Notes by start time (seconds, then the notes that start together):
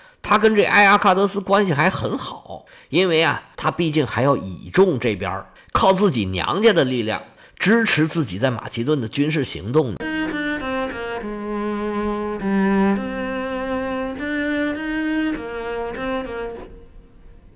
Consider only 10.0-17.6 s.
10.00 D#4
10.31 D4
10.60 C4
10.91 A#3
11.21 G#3
12.40 G3
12.96 C4
14.19 D4
14.75 D#4
15.35 A#3
15.96 C4
16.25 A#3